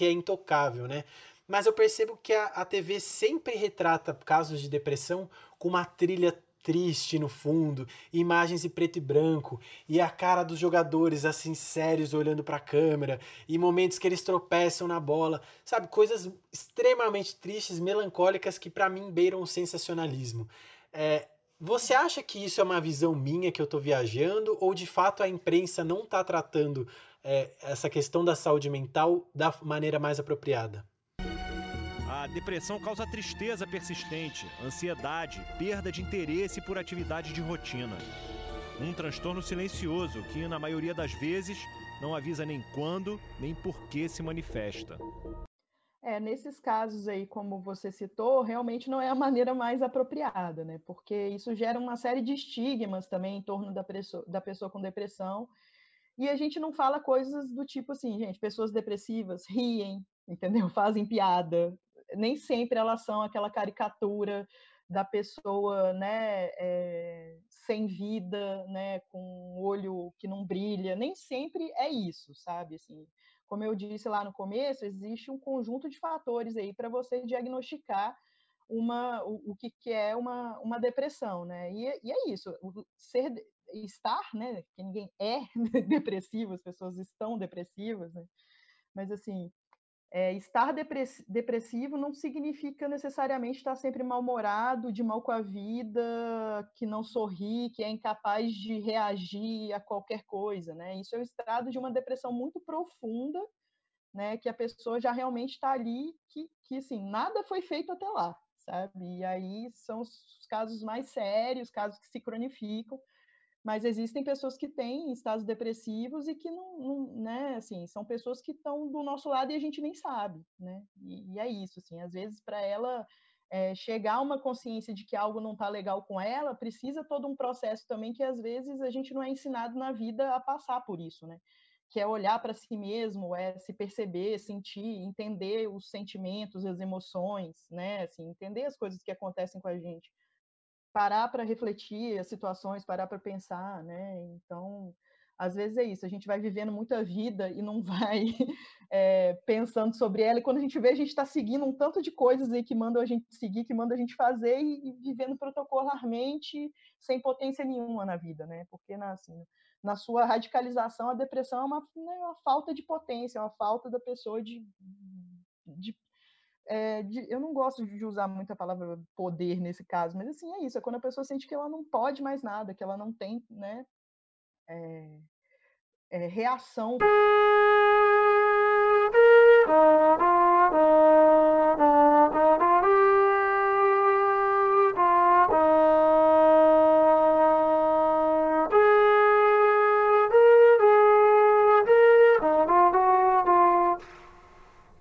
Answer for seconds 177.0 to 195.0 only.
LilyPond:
\new Staff \with { instrumentName = "trombone" } { \time 4/4 \tempo 4 = 113 gis'1 | ais'4 dis'4 f'4 dis'4~ | dis'4 d'4 dis'8 f'8 g'4~ | g'2. f'4 |
dis'1~ | dis'2 gis'2~ | gis'4 ais'4 gis'2 | ais'4 dis'8 f'8 fis'4 f'4 | }